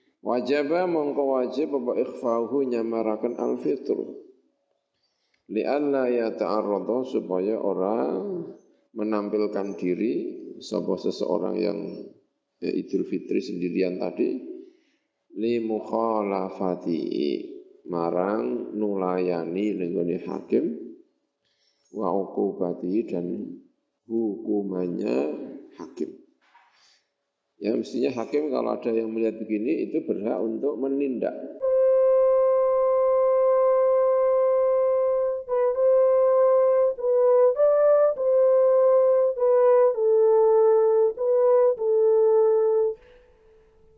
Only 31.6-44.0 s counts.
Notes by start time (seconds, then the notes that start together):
31.60 C5
35.47 B4
35.75 C5
36.98 B4
37.55 D5
38.16 C5
39.36 B4
39.94 A4
41.16 B4
41.77 A4